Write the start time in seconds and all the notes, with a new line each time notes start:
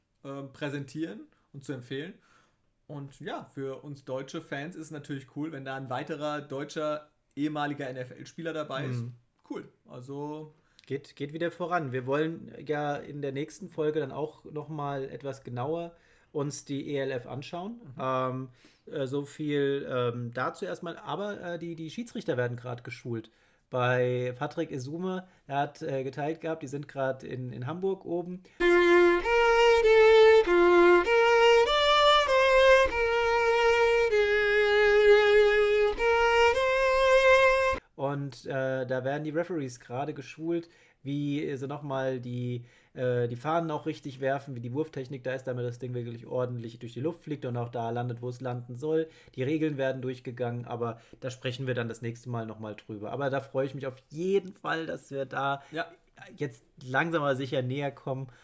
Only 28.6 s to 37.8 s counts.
28.60 F4
29.23 A#4
29.82 A4
30.46 F4
31.05 A#4
31.66 D5
32.26 C5
32.90 A#4
34.10 G#4
35.98 A#4
36.54 C5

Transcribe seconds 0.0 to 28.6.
äh, präsentieren und zu empfehlen. Und ja, für uns deutsche Fans ist es natürlich cool, wenn da ein weiterer deutscher ehemaliger NFL-Spieler dabei ist. Mhm. Cool. Also Geht, geht wieder voran. Wir wollen ja in der nächsten Folge dann auch nochmal etwas genauer uns die ELF anschauen. Mhm. Ähm, äh, so viel ähm, dazu erstmal. Aber äh, die, die Schiedsrichter werden gerade geschult. Bei Patrick Isume, er hat äh, geteilt gehabt, die sind gerade in, in Hamburg oben